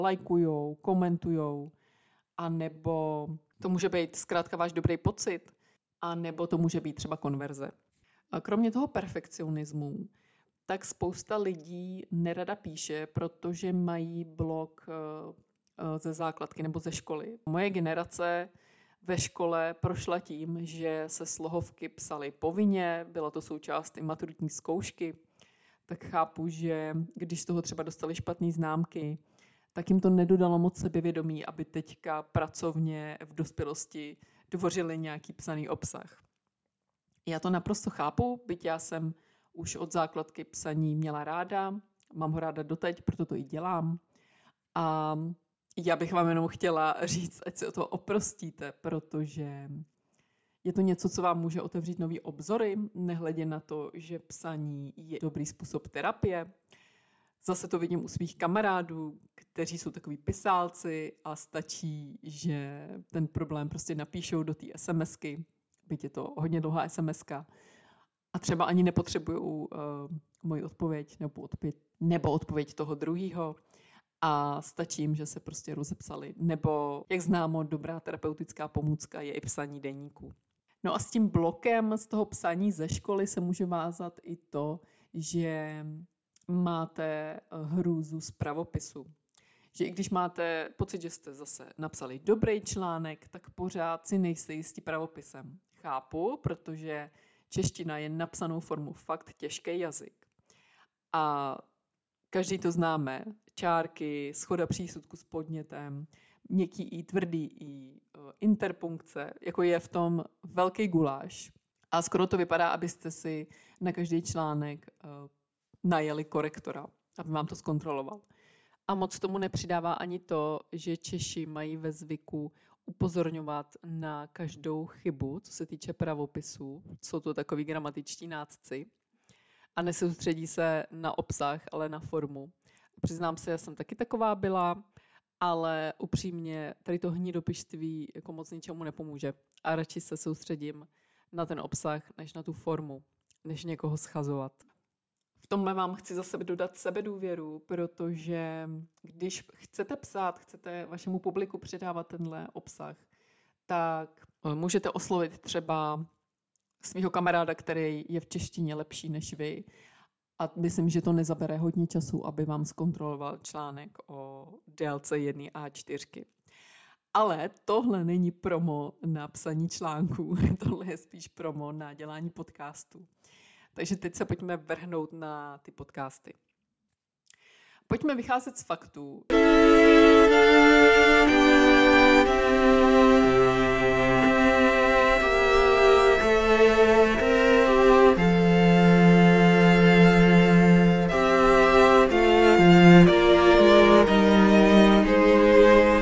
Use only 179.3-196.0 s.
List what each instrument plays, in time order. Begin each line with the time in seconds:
179.30 cello C#4, viola E4, violin A4 E5
180.28 cello D4, viola D4, violin F5
181.27 cello B3, violin G4 G5
182.25 viola C4, cello C4, violin E5
183.24 cello C3
184.24 cello C4
185.19 cello A#3, viola G4, violin C5
186.20 cello A3, viola A4
187.19 cello C4, viola A#4
187.66 viola G4
188.16 cello F3, viola A4, violin F5
191.08 cello C4, viola G4, violin E5
192.10 cello A3, viola F4, violin F5
192.58 cello F3
193.06 cello A#3, violin A#4 D5
193.58 cello G#3
194.06 cello G3, viola D#4, violin D#5
195.03 cello G#3, violin G#4 C5